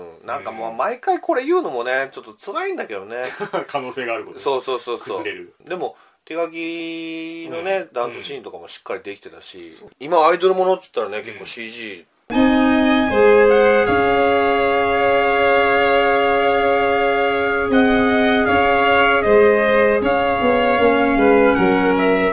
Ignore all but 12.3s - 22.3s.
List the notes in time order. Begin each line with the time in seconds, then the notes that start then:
12.30 C4 D#4 D#5 G#5
13.09 G#3 G#4 C5
13.49 F#5
13.85 C#4 C#5 F5
17.69 C4 D#5 F#5
18.45 C#4 C#5 F5
19.22 G#3 C5 D#5
20.01 C#4 C#5 F5
20.41 B3
20.78 A#3 C#4
21.17 G#3 B4
21.54 F#3 A#4 F#5
21.97 E5